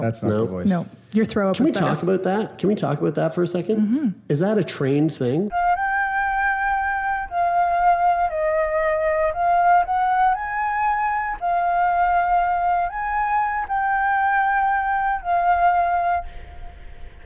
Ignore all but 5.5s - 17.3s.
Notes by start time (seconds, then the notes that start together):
5.50 F5
5.75 G5
7.29 F5
8.29 D#5
9.33 F5
9.84 F#5
10.34 G#5
11.40 F5
12.88 G#5
13.68 G5
15.22 F5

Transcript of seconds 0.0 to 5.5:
That's not No. the voice. No, your throw up. Can we is better. talk about that? Can we talk about that for a 2nd Is that a trained thing?